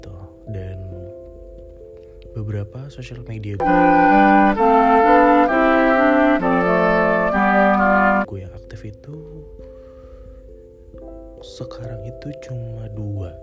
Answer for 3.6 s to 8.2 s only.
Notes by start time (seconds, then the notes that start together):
3.60 F3 D4 B4 G5
4.09 G3
4.55 A3 C4 A4 F5
5.02 B3 D4
5.47 C4 E4 G4 E5
5.95 D4
6.38 F3 C4 A4 D5
6.65 A3
7.32 G3 B3 G4
7.77 F4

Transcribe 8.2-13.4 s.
gue yang aktif itu sekarang itu cuma dua